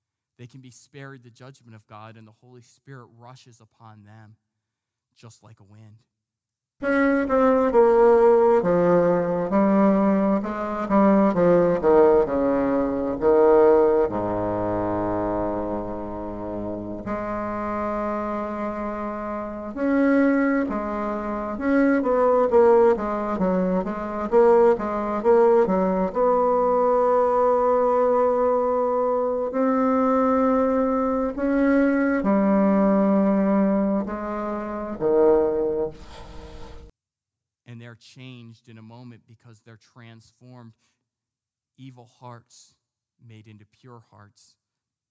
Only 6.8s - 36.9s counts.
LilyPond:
\new Staff \with { instrumentName = "bassoon" } { \time 4/4 \tempo 4 = 66 cis'8 c'8 ais4 f4 g4 | gis8 g8 f8 dis8 cis4 dis4 | gis,2.~ gis,16 gis8.~ | gis2~ gis16 cis'4 gis8.~ |
gis16 cis'8 b8 ais8 gis8 fis8 gis8 ais8 gis16~ | gis16 ais8 fis8 b2~ b8.~ | b4 c'2 cis'4 | g2 gis4 dis4 | }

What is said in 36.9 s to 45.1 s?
and they're changed in a moment because they're transformed. Evil hearts made into pure hearts.